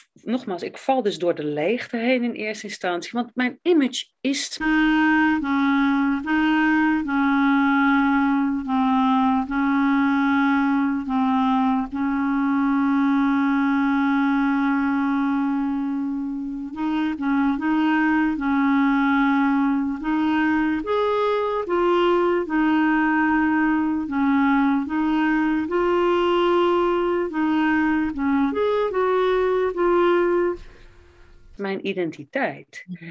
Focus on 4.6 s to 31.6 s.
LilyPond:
\new Staff \with { instrumentName = "clarinet" } { \time 4/4 \tempo 4 = 74 dis'4 cis'4 dis'4 cis'4~ | cis'4 c'4 cis'2 | c'4 cis'2.~ | cis'2. dis'8 cis'8 |
dis'4 cis'2 dis'4 | gis'4 f'4 dis'2 | cis'4 dis'4 f'2 | dis'4 cis'8 gis'8 fis'4 f'4 | }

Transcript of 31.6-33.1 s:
mijn identiteit.